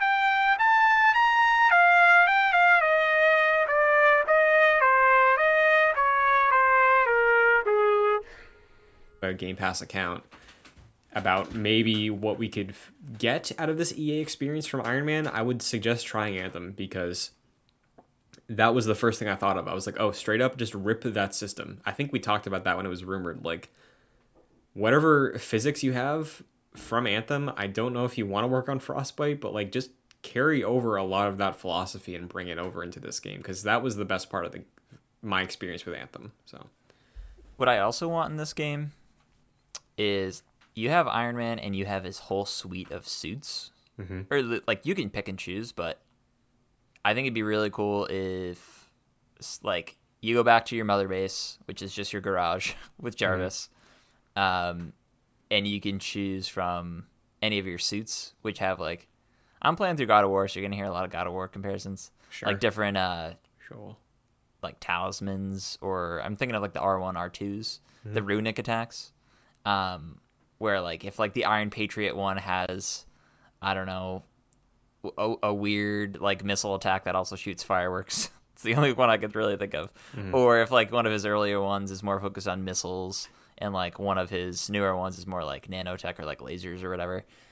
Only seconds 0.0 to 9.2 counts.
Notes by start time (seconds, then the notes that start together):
0.00 G5
0.58 A5
1.14 A#5
1.70 F5
2.27 G5
2.52 F5
2.81 D#5
3.67 D5
4.27 D#5
4.80 C5
5.36 D#5
5.95 C#5
6.51 C5
7.06 A#4
7.65 G#4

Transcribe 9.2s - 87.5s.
a Game Pass account, about maybe what we could f- get out of this EA experience from Iron Man, I would suggest trying Anthem because that was the first thing I thought of. I was like, oh, straight up, just rip that system. I think we talked about that when it was rumored. Like, whatever physics you have from Anthem, I don't know if you want to work on Frostbite, but like, just carry over a lot of that philosophy and bring it over into this game because that was the best part of the my experience with Anthem. So, What I also want in this game is you have Iron Man and you have his whole suite of suits. Mhm. Or like you can pick and choose, but I think it'd be really cool if like you go back to your mother base, which is just your garage with Jarvis. Um and you can choose from any of your suits which have like I'm playing through God of War, so you're going to hear a lot of God of War comparisons. Sure. Like different uh sure. like talismans or I'm thinking of like the R1 R2s, the runic attacks. Um where like if like the Iron Patriot one has, I don't know, a, a weird like missile attack that also shoots fireworks. it's the only one I could really think of. Mm-hmm. Or if like one of his earlier ones is more focused on missiles, and like one of his newer ones is more like nanotech or like lasers or whatever.